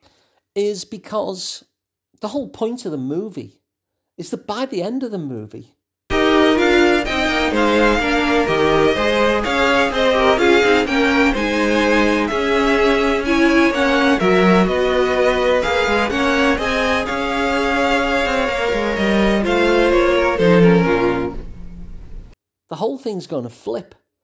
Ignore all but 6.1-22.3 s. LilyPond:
<<
  \new Staff \with { instrumentName = "violin" } { \time 4/4 \tempo 4 = 126 dis''4 f''4 g''4 f''4~ | f''4 dis''2 f''4 | dis''4 f''4 g''4 gis''4~ | gis''4 e''2 gis''4 |
fis''4 e''4 dis''2 | f''4 fis''4 gis''4 f''4~ | f''2. dis''4 | f''4 cis''4 c''8 ais'4. | }
  \new Staff \with { instrumentName = "violin" } { \time 4/4 ais'2 dis''4 c''4 | ais'2 c''4 cis''4 | c''8 ais'8 gis'4 ais'4 c''4~ | c''4 gis'2 cis''4~ |
cis''4 ais'4 b'2~ | b'4 cis''4 dis''4 cis''4~ | cis''1 | c''4. ais'8 a'4 f'4 | }
  \new Staff \with { instrumentName = "viola" } { \time 4/4 g'4 f'4 dis'2 | d'4 g'4 gis'2~ | gis'8 g'8 f'8 dis'8 cis'4 dis'4~ | dis'4 cis'2 e'4 |
cis'4 fis'2. | gis'4 cis'4 gis'2~ | gis'2 ais'2 | f'2 dis'8 cis'4. | }
  \new Staff \with { instrumentName = "cello" } { \time 4/4 dis'4 d'4 c'8 ais8 gis4 | ais4 dis4 gis4 cis'4 | c'4 cis'8 c'8 ais4 gis4~ | gis4 cis'2. |
ais4 fis4 b2 | ais8 gis8 ais4 c'4 cis'4~ | cis'4. c'8 ais8 gis8 g4 | a4 ais4 f4 ais,4 | }
>>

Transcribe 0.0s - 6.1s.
is because the whole point of the movie is that by the end of the movie,